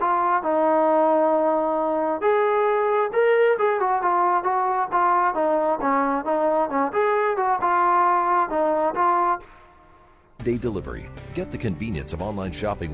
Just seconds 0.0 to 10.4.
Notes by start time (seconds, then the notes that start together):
0.00 F4
0.42 D#4
2.21 G#4
3.13 A#4
3.58 G#4
3.80 F#4
4.02 F4
4.43 F#4
4.92 F4
5.34 D#4
5.81 C#4
6.24 D#4
6.69 C#4
6.92 G#4
7.37 F#4
7.61 F4
8.49 D#4
8.95 F4